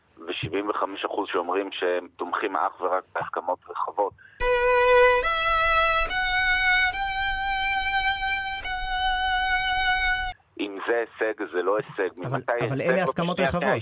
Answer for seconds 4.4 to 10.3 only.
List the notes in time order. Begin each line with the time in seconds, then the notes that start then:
4.40 B4
5.23 E5
6.09 F#5
6.92 G5
8.64 F#5